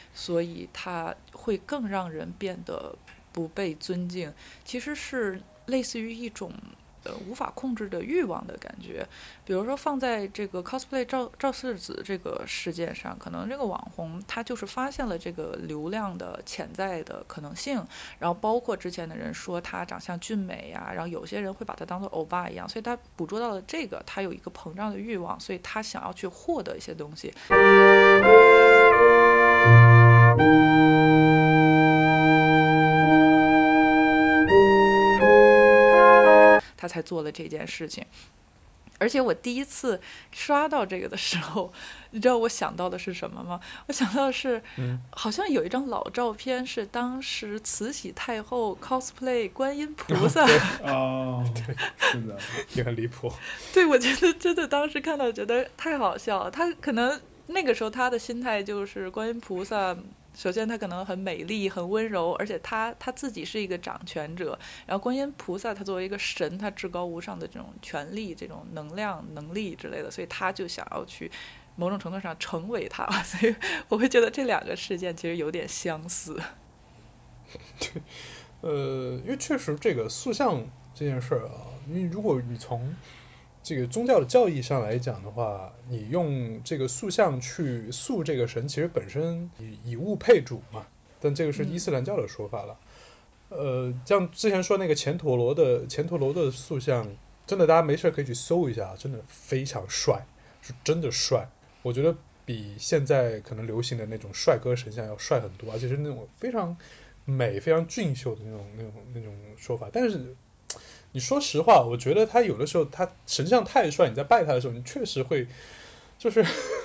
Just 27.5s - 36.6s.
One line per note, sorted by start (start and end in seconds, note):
27.50 28.22 G3
27.50 28.20 G4
27.50 28.21 A#4
27.50 28.22 D5
28.21 28.95 A3
28.21 30.36 F4
28.21 28.92 C5
28.21 28.91 F5
28.91 29.64 A#3
28.91 35.17 A#4
28.91 30.34 D5
29.64 30.36 A#2
30.36 33.02 D#3
30.36 35.90 D#4
30.36 34.47 G5
33.02 34.45 D#4
34.47 35.20 G3
34.47 35.19 A#5
35.18 36.60 G#3
35.18 36.60 C5
35.18 36.60 G#5
35.91 36.24 F4
36.24 36.60 D#4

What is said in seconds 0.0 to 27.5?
所以它会更让人变得不被尊敬，其实是类似于一种。呃，无法控制的欲望的感觉，比如说放在这个 cosplay 赵赵世子这个事件上，可能这个网红他就是发现了这个流量的潜在的可能性，然后包括之前的人说他长相俊美呀、然后有些人会把他当做欧巴一样，所以他捕捉到了这个，他有一个膨胀的欲望，所以他想要去获得一些东西，